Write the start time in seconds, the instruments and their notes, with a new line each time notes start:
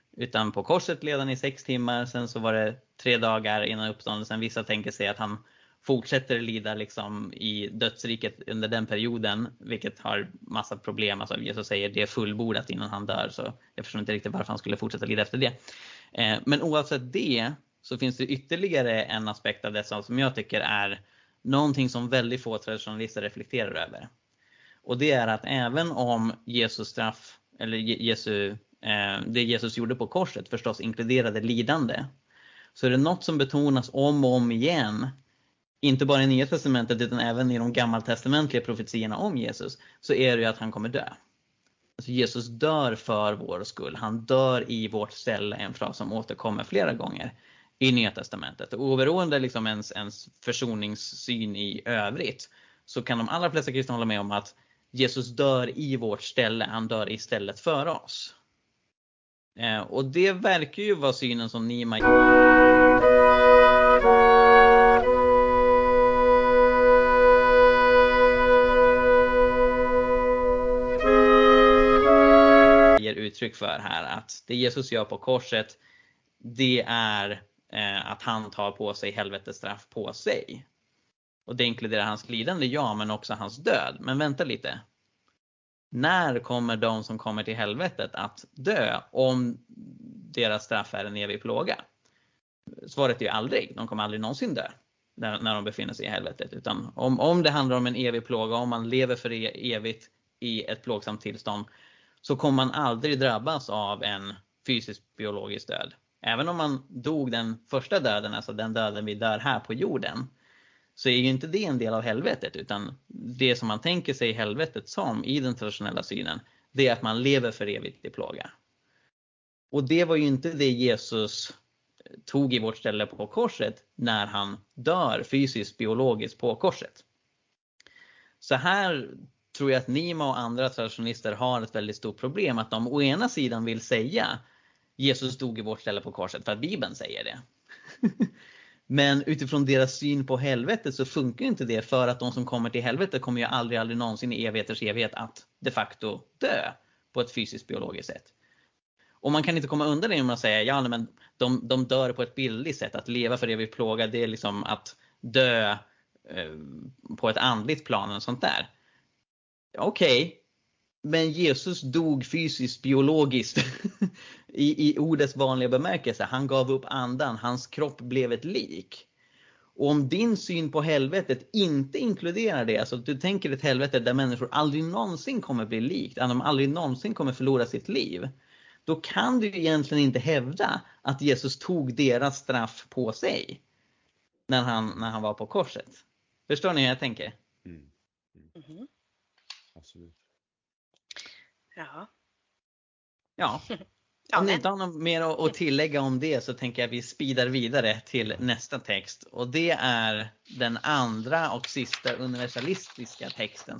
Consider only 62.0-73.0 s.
62.00 bassoon B2, clarinet D#4, oboe F#4, flute B4
62.99 bassoon B3, clarinet F#4, oboe B4, flute D#5
63.99 bassoon A#3, oboe C#5, flute F#5
65.01 bassoon B3, oboe B4, flute D#5
70.99 bassoon C4, clarinet G#4, oboe D#5
72.01 bassoon C#4, oboe C#5, flute E5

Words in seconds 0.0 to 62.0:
Utan på korset led han i sex timmar, sen så var det tre dagar innan uppståndelsen. Vissa tänker sig att han fortsätter lida liksom i dödsriket under den perioden, vilket har massa problem. Alltså Jesus säger det är fullbordat innan han dör, så jag förstår inte riktigt varför han skulle fortsätta lida efter det. Eh, men oavsett det så finns det ytterligare en aspekt av dessa som jag tycker är någonting som väldigt få traditionalister reflekterar över. Och det är att även om Jesus straff, eller Jesu Eh, det Jesus gjorde på korset förstås inkluderade lidande. Så är det något som betonas om och om igen, inte bara i Nya Testamentet utan även i de gammaltestamentliga profetiorna om Jesus, så är det ju att han kommer dö. Alltså Jesus dör för vår skull, han dör i vårt ställe, en fras som återkommer flera gånger i Nya Testamentet. Och oberoende liksom ens, ens försoningssyn i övrigt så kan de allra flesta kristna hålla med om att Jesus dör i vårt ställe, han dör istället för oss. Eh, och det verkar ju vara synen som Nima